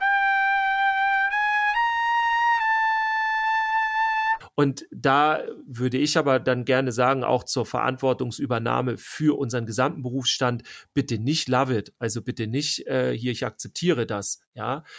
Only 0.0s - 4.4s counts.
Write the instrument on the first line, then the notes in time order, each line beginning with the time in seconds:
trumpet
0.00 G5
1.30 G#5
1.74 A#5
2.59 A5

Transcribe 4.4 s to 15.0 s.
Und da würde ich aber dann gerne sagen, auch zur Verantwortungsübernahme für unseren gesamten Berufsstand, bitte nicht love it, also bitte nicht äh, hier, ich akzeptiere das, ja.